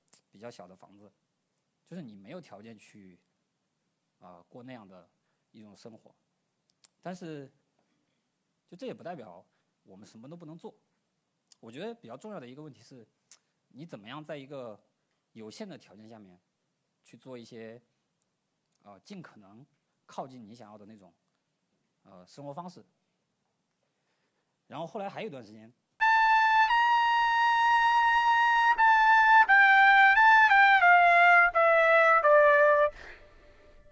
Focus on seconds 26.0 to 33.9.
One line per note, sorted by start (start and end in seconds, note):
26.00 26.69 A5
26.69 28.76 A#5
28.77 29.46 A5
29.47 30.15 G5
30.15 30.49 A5
30.49 30.81 G5
30.81 31.50 F5
31.54 32.22 E5
32.22 32.91 D5